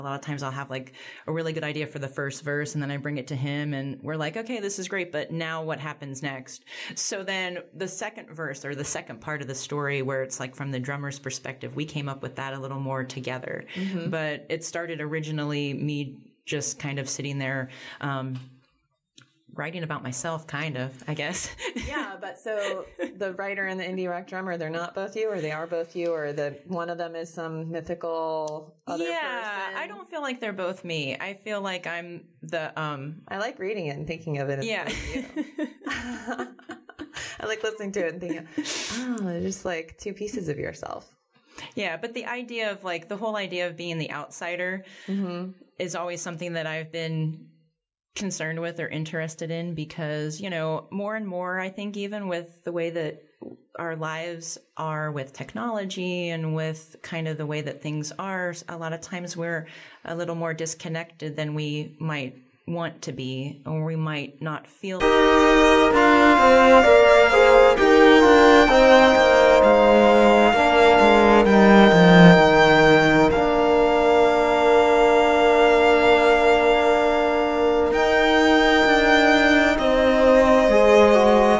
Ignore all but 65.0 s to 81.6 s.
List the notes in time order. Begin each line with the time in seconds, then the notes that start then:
65.00 D#4 G4 A#4 D#5
65.92 D4 F4 F5
66.38 C4 C5
66.82 A#3 A#4 D5
67.30 G#4 C5
67.76 D#4 G4 A#4 G5
68.20 D4 F4
68.68 C4 D#4 C5
69.15 A#3
69.63 G#3 F5
70.53 A#3 D4 A#4
71.00 G#3
71.45 G3 D#4 G5
71.92 F3
72.37 D#3
73.31 A#3 D4 F5
77.91 D#4 G5
78.85 D4
79.78 C4 C5 D#5
80.68 G#3 G#4
81.14 F#4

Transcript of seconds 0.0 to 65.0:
A lot of times i'll have like a really good idea for the first verse and then i bring it to him and we're like okay this is great but now what happens next? So then the second verse or the second part of the story where it's like from the drummer's perspective we came up with that a little more together. But it started originally me just kind of sitting there um writing about myself kind of i guess Yeah, but so the writer and the indie rock drummer, they're not both you, or they are both you, or the one of them is some mythical other yeah person. i don't feel like they're both me i feel like i'm the um I like reading it and thinking of it. As yeah I like listening to it and thinking, oh, they're just like two pieces of yourself. Yeah, but the idea of like the whole idea of being the outsider is always something that I've been concerned with or interested in because, you know, more and more, I think, even with the way that our lives are with technology and with kind of the way that things are, a lot of times we're a little more disconnected than we might want to be, or we might not feel